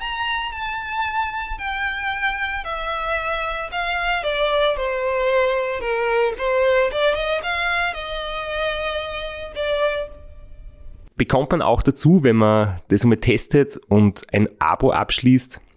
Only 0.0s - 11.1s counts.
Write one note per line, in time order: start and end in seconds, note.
0.00 0.51 A#5
0.51 1.58 A5
1.58 2.64 G5
2.64 3.70 E5
3.71 4.23 F5
4.23 4.76 D5
4.76 5.80 C5
5.80 6.33 A#4
6.38 6.91 C5
6.91 7.14 D5
7.14 7.41 D#5
7.43 7.93 F5
7.93 9.53 D#5
9.55 10.08 D5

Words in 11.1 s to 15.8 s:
bekommt man auch dazu, wenn man das einmal testet und ein Abo abschließt.